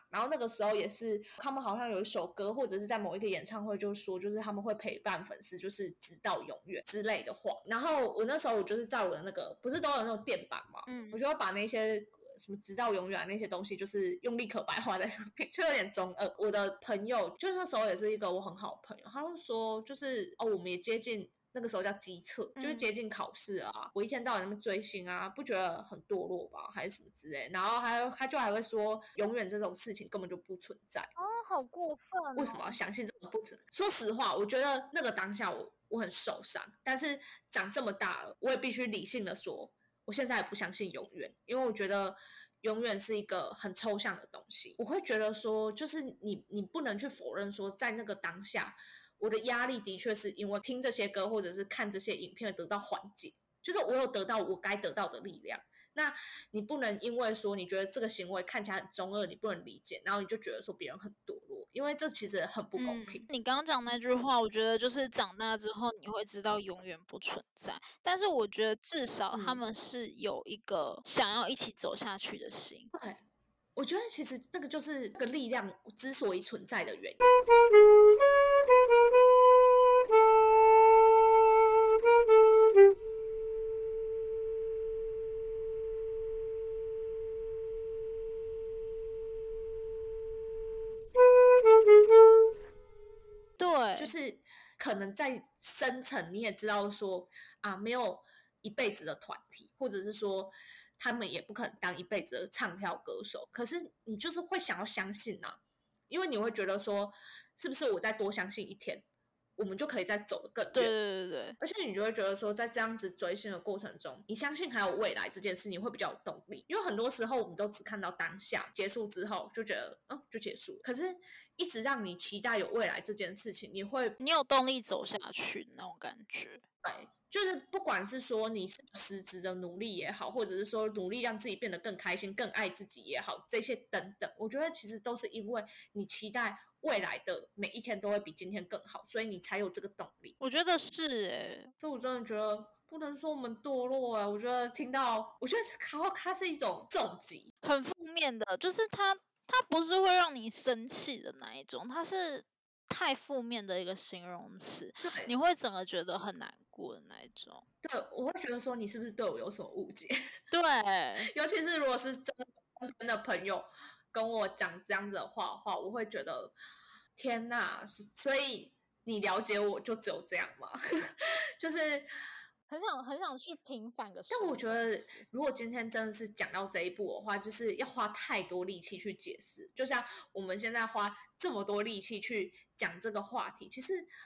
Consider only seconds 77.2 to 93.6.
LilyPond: \new Staff \with { instrumentName = "saxophone" } { \time 4/4 \tempo 4 = 125 b'8 ais'8 gis'4 cis''4 b'8 ais'8 | b'2 a'2~ | a'2 ais'8 a'4 g'8 | a'1~ |
a'1~ | a'1~ | a'1~ | a'4 b'4 a'8 gis'8 a'4 | }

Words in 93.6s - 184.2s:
对，就是。可能在深层你也知道说啊，没有一辈子的团体，或者是说他们也不可能当一辈子的唱跳歌手。可是你就是会想要相信呐，因为你会觉得说，是不是我再多相信一天？我们就可以再走得更远。对对对对，而且你就会觉得说，在这样子追星的过程中，你相信还有未来这件事，你会比较有动力。因为很多时候我们都只看到当下结束之后，就觉得嗯，就结束。可是一直让你期待有未来这件事情，你会你有动力走下去那种感觉。对，就是不管是说你是实质的努力也好，或者是说努力让自己变得更开心、更爱自己也好，这些等等，我觉得其实都是因为你期待。未来的每一天都会比今天更好，所以你才有这个动力。我觉得是诶，所以我真的觉得不能说我们堕落啊。我觉得听到，我觉得它它是一种重击，很负面的，就是它它不是会让你生气的那一种，它是太负面的一个形容词，对，你会整个觉得很难过的那一种。对，我会觉得说你是不是对我有所误解？对，尤其是如果是真真的朋友。跟我讲这样子的话话，我会觉得天哪！所以你了解我就只有这样吗？就是很想很想去平反个。但我觉得，如果今天真的是讲到这一步的话，就是要花太多力气去解释。就像我们现在花这么多力气去讲这个话题，其实